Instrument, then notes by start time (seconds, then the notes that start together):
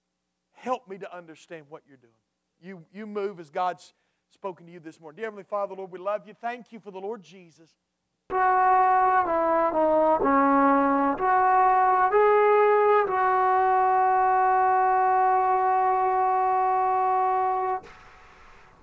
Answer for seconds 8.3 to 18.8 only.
trombone
8.30 F#4
9.25 E4
9.72 D#4
10.22 C#4
11.17 F#4
12.11 G#4
13.07 F#4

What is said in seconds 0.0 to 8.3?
help me to understand what you're doing? You, you move as God's spoken to you this morning. Dear Heavenly Father, Lord, we love you. Thank you for the Lord Jesus.